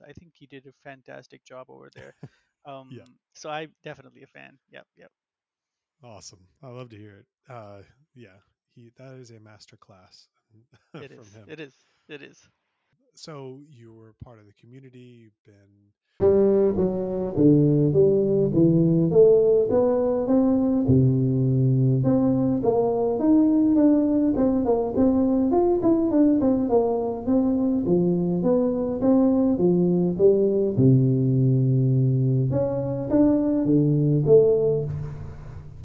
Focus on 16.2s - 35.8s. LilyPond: \new Staff \with { instrumentName = "tuba" } { \time 4/4 \tempo 4 = 103 g4 fis4 d4 g4 | e4 a4 b4 c'4 | c2 c'4 ais4 | dis'4 d'4 c'8 ais8 c'4 |
f'8 e'8 d'8 c'8 ais4 c'4 | f4 b4 c'4 f4 | g4 c2. | cis'4 d'4 d4 a4 | }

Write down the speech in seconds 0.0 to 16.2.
I think he did a fantastic job over there. Yeah, Um, so I'm definitely a fan. Yep, yep. Awesome. I love to hear it. Uh, yeah, he that is a master class It from is. him. It is. It is. so you were part of the community you've been